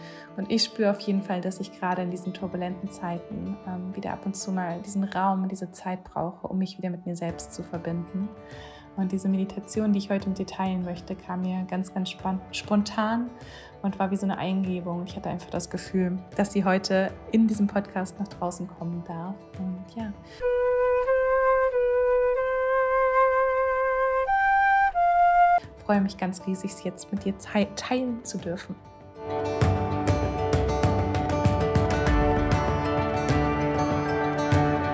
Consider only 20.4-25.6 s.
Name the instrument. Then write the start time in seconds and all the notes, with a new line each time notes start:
flute
20.40 B4
21.06 C5
21.71 B4
22.35 C5
24.26 G5
24.94 F5